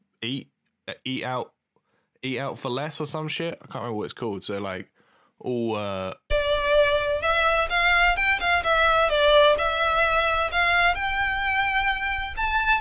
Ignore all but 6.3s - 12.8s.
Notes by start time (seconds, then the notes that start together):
6.30 D5
7.21 E5
7.69 F5
8.16 G5
8.40 F5
8.63 E5
9.09 D5
9.57 E5
10.51 F5
10.94 G5
12.37 A5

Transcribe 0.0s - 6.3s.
eat, eat out, eat out for less or some shit. I can't remember what it's called. So like, all uh,